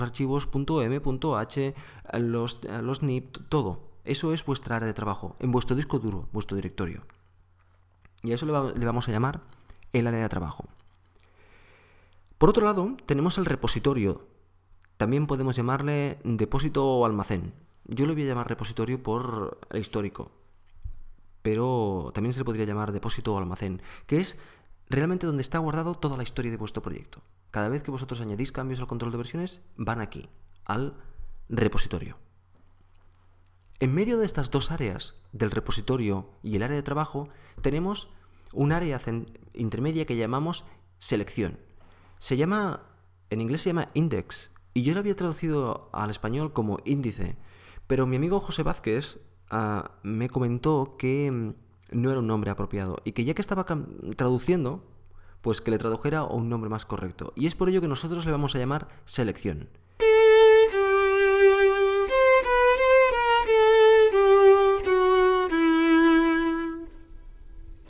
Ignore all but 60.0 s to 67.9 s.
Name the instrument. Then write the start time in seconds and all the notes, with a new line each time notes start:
violin
60.00 A4
60.71 G4
62.09 C5
62.44 B4
62.77 C5
63.11 A#4
63.46 A4
64.12 G4
64.85 F#4
65.49 E4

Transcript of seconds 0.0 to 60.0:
archivos .m, .h, los, los NIP, todo. Eso es vuestra área de trabajo, en vuestro disco duro, vuestro directorio. Y a eso le vamos a llamar el área de trabajo. Por otro lado, tenemos el repositorio. También podemos llamarle depósito o almacén. Yo le voy a llamar repositorio por el histórico. Pero también se le podría llamar depósito o almacén, que es realmente donde está guardado toda la historia de vuestro proyecto. Cada vez que vosotros añadís cambios al control de versiones, van aquí, al repositorio. En medio de estas dos áreas, del repositorio y el área de trabajo, tenemos un área intermedia que llamamos selección. Se llama, en inglés se llama index, y yo lo había traducido al español como índice, pero mi amigo José Vázquez ah, me comentó que mm, no era un nombre apropiado y que ya que estaba traduciendo, pues que le tradujera un nombre más correcto. Y es por ello que nosotros le vamos a llamar selección.